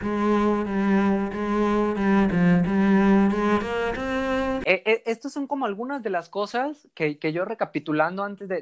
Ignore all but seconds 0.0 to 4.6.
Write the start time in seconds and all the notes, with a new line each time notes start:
0.01 G#3
0.65 G3
1.32 G#3
1.96 G3
2.31 F3
2.66 G3
3.31 G#3
3.61 A#3
3.95 C4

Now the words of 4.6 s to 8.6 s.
eh, eh, estas son como algunas de las cosas que, que yo recapitulando antes de,